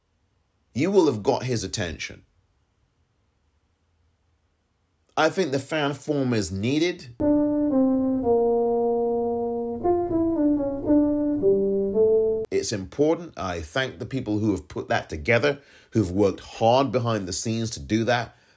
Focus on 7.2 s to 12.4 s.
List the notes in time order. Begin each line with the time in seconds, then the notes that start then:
7.20 D4
7.70 C4
8.23 A#3
9.83 F4
10.10 E4
10.35 D4
10.56 C#4
10.86 D4
11.40 G3
11.93 A3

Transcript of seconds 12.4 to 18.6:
It's important. I thank the people who have put that together, who've worked hard behind the scenes to do that.